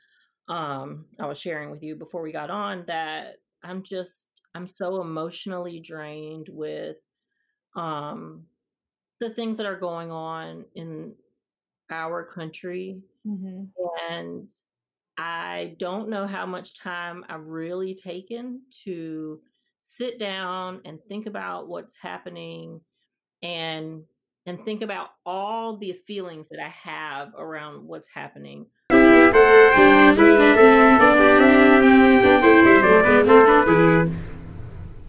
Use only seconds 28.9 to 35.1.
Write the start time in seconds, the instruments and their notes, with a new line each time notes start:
28.90 tuba C4, viola E4, trumpet G4 E5
29.11 tuba B3
29.32 tuba A3, viola A4, trumpet C5 F#5
29.71 tuba G3, viola D4, trumpet G5
30.15 tuba G#3, viola E4, trumpet B4 E5
30.37 viola D4
30.55 tuba A3, viola C4, trumpet A4
30.98 tuba B3, viola D4, trumpet D5
31.19 trumpet G4
31.37 tuba C4, trumpet E5
31.80 viola C4, trumpet G5
32.23 tuba B3, viola D4
32.41 tuba A3, viola E4, trumpet C5
32.64 tuba G3, trumpet E5
32.81 tuba F#3, viola A3, trumpet D5
33.03 tuba G#3, viola B3, trumpet B4
33.24 tuba A3, viola C4, trumpet A4 C5
33.45 viola D4, trumpet B4
33.66 tuba E3, viola E4, trumpet G#4